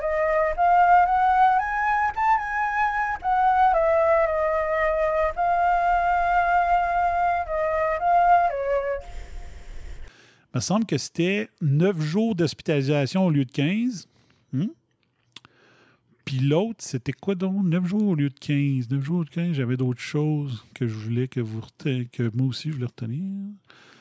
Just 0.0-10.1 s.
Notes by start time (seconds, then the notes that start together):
0.00 D#5
0.56 F5
1.05 F#5
1.58 G#5
2.15 A5
2.37 G#5
3.21 F#5
3.73 E5
4.26 D#5
5.35 F5
7.46 D#5
7.99 F5
8.49 C#5